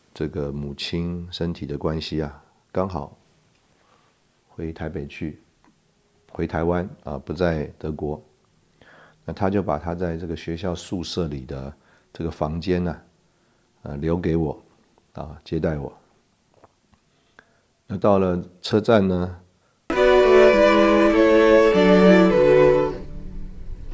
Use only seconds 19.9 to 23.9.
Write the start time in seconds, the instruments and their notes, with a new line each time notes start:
19.90 cello B3, viola F#4, violin B4 D5
20.23 cello A3
20.51 cello G#3, viola E4
21.11 cello A3, violin A4 C#5
21.73 cello F#3, viola D4, violin D5
22.05 viola E4
22.30 cello D3, viola F#4, violin B4